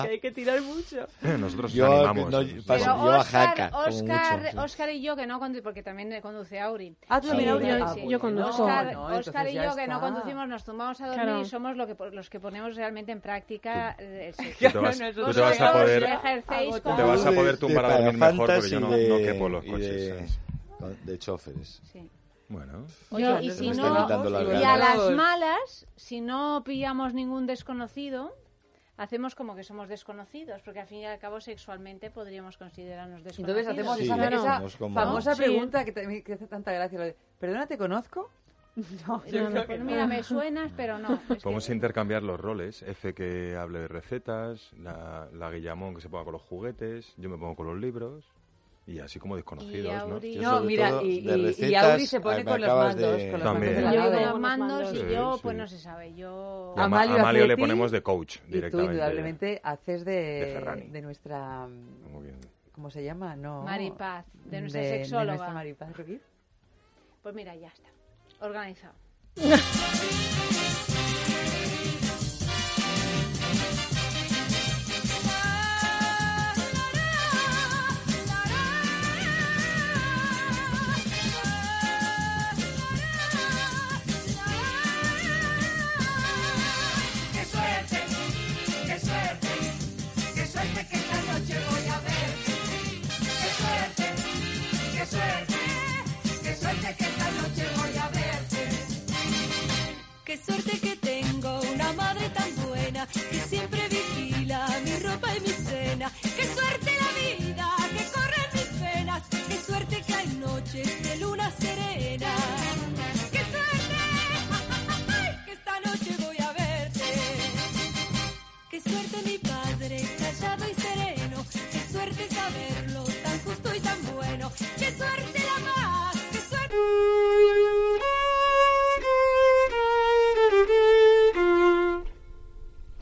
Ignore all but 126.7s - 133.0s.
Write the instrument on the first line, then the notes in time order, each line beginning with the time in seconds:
violin
126.70 G#4
128.00 C#5
129.02 C5
129.70 A#4
130.35 A4
130.50 G4
130.67 A4
131.35 F4